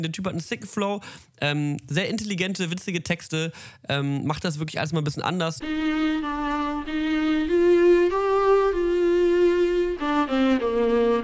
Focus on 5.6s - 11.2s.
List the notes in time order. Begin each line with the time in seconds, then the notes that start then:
5.62 D#4
6.22 D4
6.87 D#4
7.48 F4
8.10 G4
8.72 F4
10.00 D4
10.27 C4
10.60 A#3